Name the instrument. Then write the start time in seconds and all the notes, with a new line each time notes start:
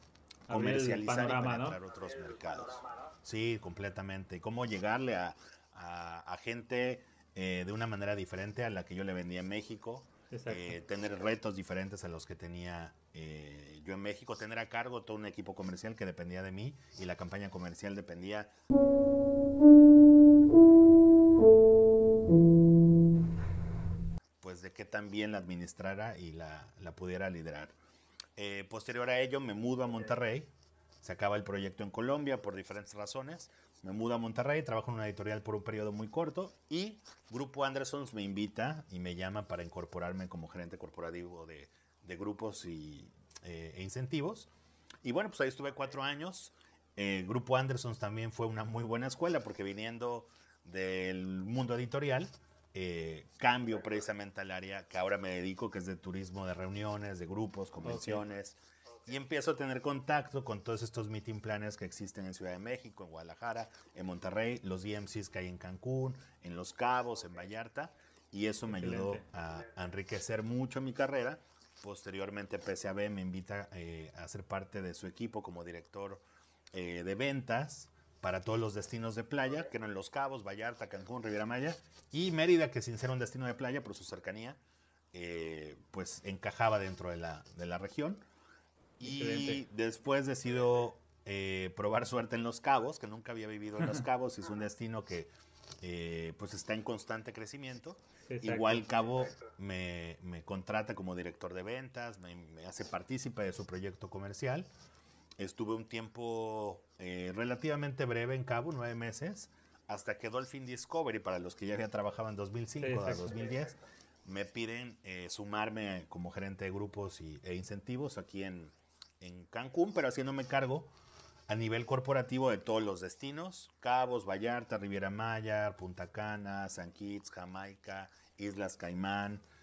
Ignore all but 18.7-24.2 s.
tuba
18.70 C#4
19.59 D4
20.52 E4
21.39 A3
22.28 E3